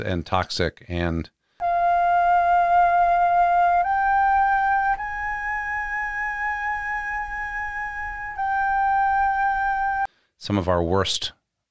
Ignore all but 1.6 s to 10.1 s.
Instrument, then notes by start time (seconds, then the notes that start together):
flute
1.60 F5
3.83 G5
4.97 G#5
8.36 G5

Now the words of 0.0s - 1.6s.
and toxic. And